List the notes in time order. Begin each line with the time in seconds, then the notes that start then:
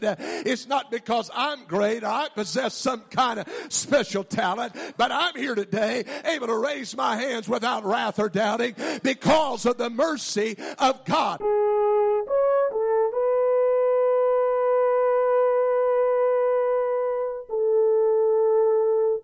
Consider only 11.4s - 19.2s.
11.40 G#4
12.27 C#5
12.71 A4
13.12 B4
17.49 A4